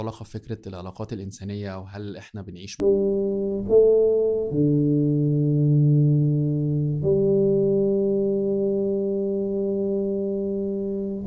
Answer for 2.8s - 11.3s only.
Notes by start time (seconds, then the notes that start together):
2.80 G3
3.68 A3
4.50 D3
7.02 G3